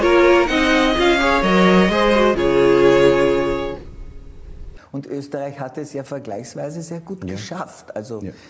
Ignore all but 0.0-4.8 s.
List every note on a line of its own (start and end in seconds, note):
0.00 0.48 A#3
0.00 0.46 F4
0.00 0.49 A#4
0.00 0.46 C#5
0.46 0.95 C4
0.46 0.93 D#4
0.46 1.20 D#5
0.46 0.93 F#5
0.96 1.42 C#4
0.96 1.19 F4
0.96 1.42 F5
1.19 1.42 G#4
1.19 1.91 C#5
1.42 1.88 F#3
1.42 1.89 A#4
1.42 2.36 D#5
1.88 2.33 G#3
1.88 2.13 G#4
1.88 2.36 C5
2.15 2.34 F#4
2.33 3.74 C#3
2.33 3.75 F4
2.33 3.76 G#4
2.33 3.77 C#5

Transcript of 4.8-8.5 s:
Und Österreich hat es ja vergleichsweise sehr gut ja. geschafft. Also ja.